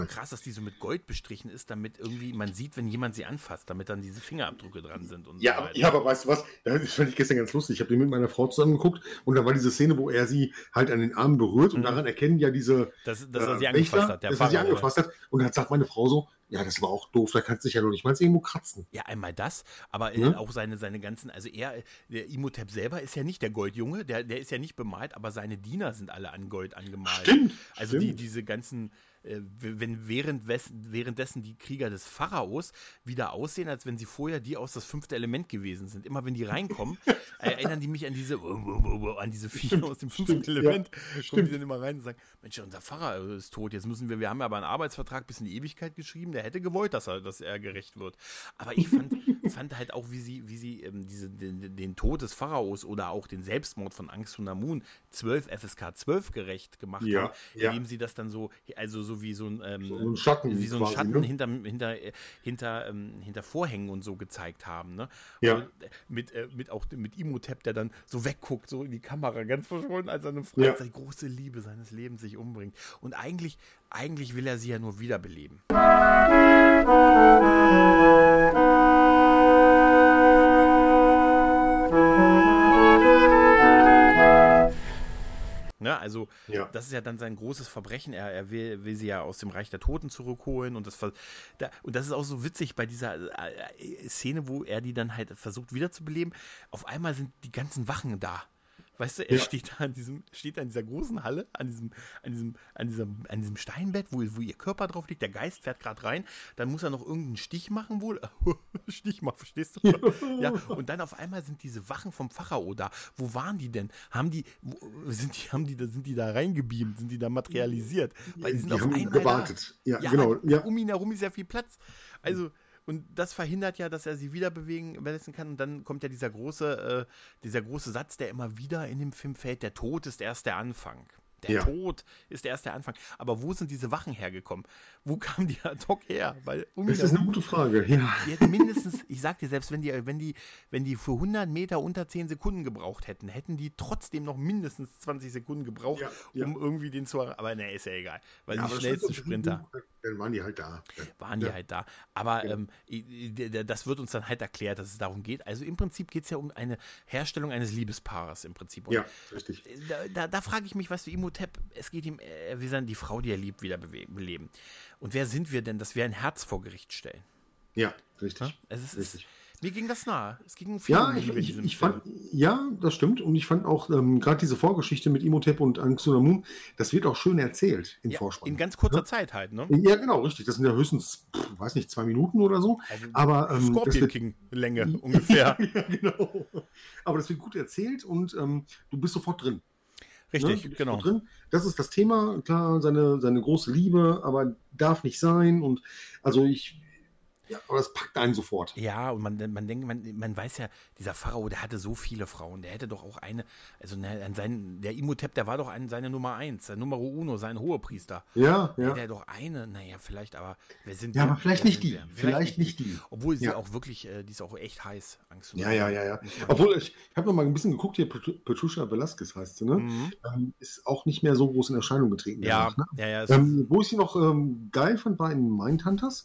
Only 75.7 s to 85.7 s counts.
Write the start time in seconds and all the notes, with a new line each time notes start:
75.70 G#3 B3 E4 E5
76.00 F#4
76.26 C#4 E4 G#4
76.83 B3 D#4 B4 F#5
77.13 A3
77.36 G#3 E4 G#5
77.69 F#3
77.96 E3
78.52 B3 D#4 F#5
81.89 E3 E4 G#5
82.15 F#3
82.43 G#3
82.70 A3 C#5
83.00 B3 B4
83.30 A4
83.55 B2 D#4 F#5
83.84 G#4
84.13 E3 B3 E5